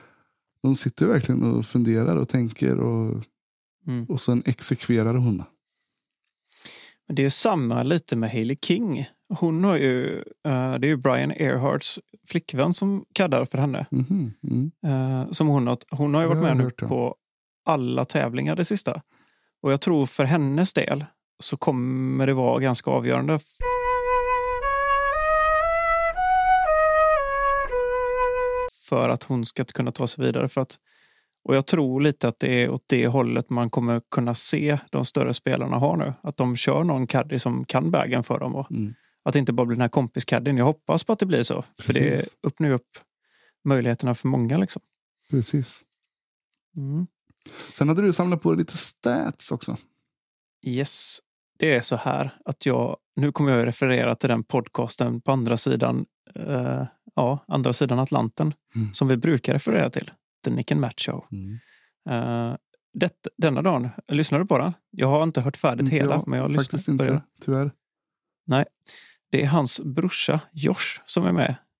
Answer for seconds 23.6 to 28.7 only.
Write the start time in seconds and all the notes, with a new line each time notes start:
23.61 B4
24.61 C#5
25.12 D#5
25.61 E5
26.14 F#5
26.65 D#5
27.16 C#5
27.69 B4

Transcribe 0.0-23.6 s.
De sitter verkligen och funderar och tänker och, Mm. och sen exekverar hon. Men det är samma lite med Hailey King. Hon har ju, eh, det är ju Brian Earharts flickvän som kaddar för henne. Mhm, Mm. Eh, som hon, har, hon har ju varit med nu på alla tävlingar det sista. Och jag tror för hennes del så kommer det vara ganska avgörande